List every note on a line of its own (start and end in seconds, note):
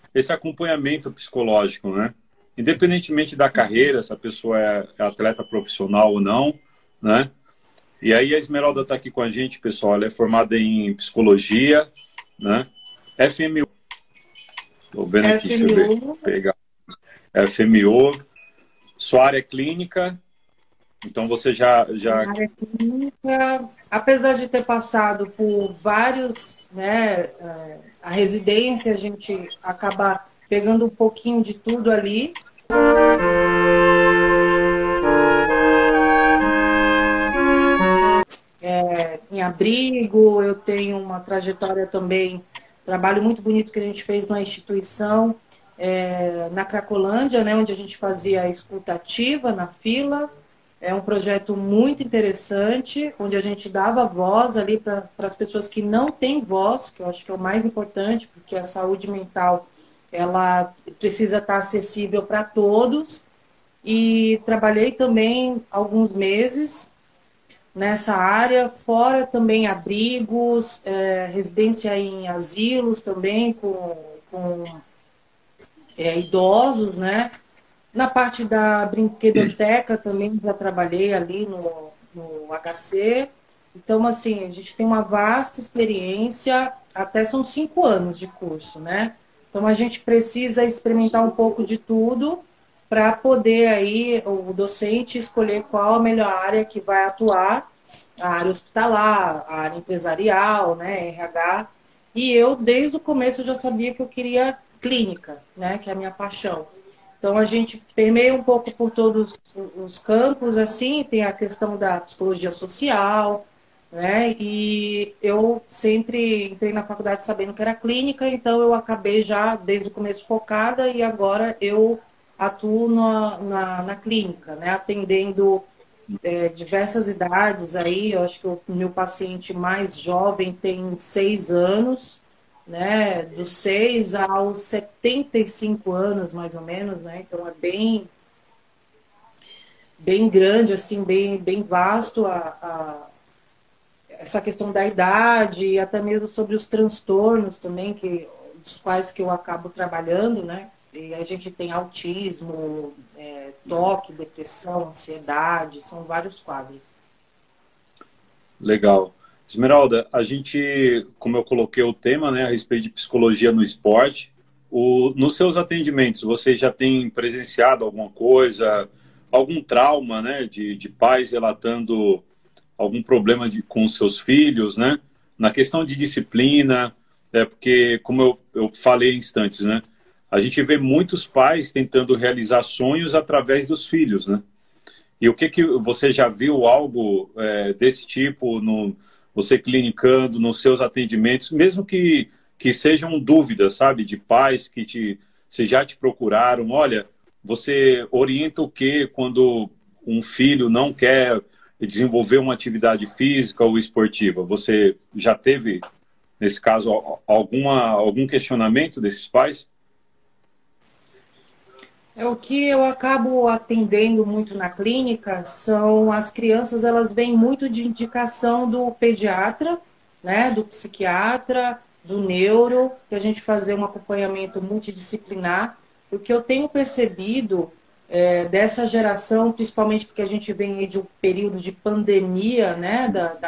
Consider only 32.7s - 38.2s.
32.70 33.17 A#3
32.70 32.94 D4
32.70 32.93 F4
32.70 33.17 D5
32.93 33.17 D#4
32.93 33.17 G4
33.17 35.01 F3
33.17 35.46 F4
33.17 35.01 A4
33.17 35.02 C5
35.01 35.46 D3
35.01 35.48 A#4
35.01 35.93 G#5
35.46 36.38 D#3
35.46 37.31 D#4
35.46 35.92 C5
35.92 36.39 C#5
35.92 36.39 G5
36.39 37.33 G#3
36.39 37.31 C5
36.39 37.77 G#5
37.31 37.78 C#4
37.31 37.78 F4
37.31 38.23 C#5
37.77 38.00 F#3
37.77 38.23 F#4
37.77 38.23 A#5
38.00 38.23 G#3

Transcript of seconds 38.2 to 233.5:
É, em abrigo, eu tenho uma trajetória também, trabalho muito bonito que a gente fez na instituição, é, na Cracolândia, né, onde a gente fazia a escutativa na fila. É um projeto muito interessante, onde a gente dava voz ali para as pessoas que não têm voz, que eu acho que é o mais importante, porque a saúde mental ela precisa estar acessível para todos. E trabalhei também alguns meses nessa área, fora também abrigos, é, residência em asilos também com, com é, idosos, né? Na parte da brinquedoteca também já trabalhei ali no, no HC. Então, assim, a gente tem uma vasta experiência, até são cinco anos de curso, né? Então, a gente precisa experimentar um pouco de tudo para poder aí o docente escolher qual a melhor área que vai atuar, a área hospitalar, a área empresarial, né, RH. E eu, desde o começo, já sabia que eu queria clínica, né, que é a minha paixão. Então a gente permeia um pouco por todos os campos, assim, tem a questão da psicologia social, né? E eu sempre entrei na faculdade sabendo que era clínica, então eu acabei já desde o começo focada e agora eu atuo na, na, na clínica, né? Atendendo é, diversas idades aí, eu acho que o meu paciente mais jovem tem seis anos, né, dos 6 aos 75 anos, mais ou menos, né, então é bem, bem grande, assim, bem, bem vasto a, a, essa questão da idade e até mesmo sobre os transtornos também, que, dos quais que eu acabo trabalhando, né, a gente tem autismo, é, toque, depressão, ansiedade, são vários quadros. Legal. Esmeralda, a gente, como eu coloquei o tema, né, a respeito de psicologia no esporte, o, nos seus atendimentos, você já tem presenciado alguma coisa, algum trauma, né, de, de pais relatando algum problema de, com seus filhos, né, na questão de disciplina, é porque, como eu, eu falei instantes, né, a gente vê muitos pais tentando realizar sonhos através dos filhos, né, e o que que você já viu algo é, desse tipo no você clinicando nos seus atendimentos, mesmo que, que sejam dúvidas, sabe, de pais que te, se já te procuraram, olha, você orienta o que quando um filho não quer desenvolver uma atividade física ou esportiva? Você já teve, nesse caso, alguma, algum questionamento desses pais? É o que eu acabo atendendo muito na clínica são as crianças, elas vêm muito de indicação do pediatra, né, do psiquiatra, do neuro, para a gente fazer um acompanhamento multidisciplinar. O que eu tenho percebido é, dessa geração, principalmente porque a gente vem de um período de pandemia, né, da, da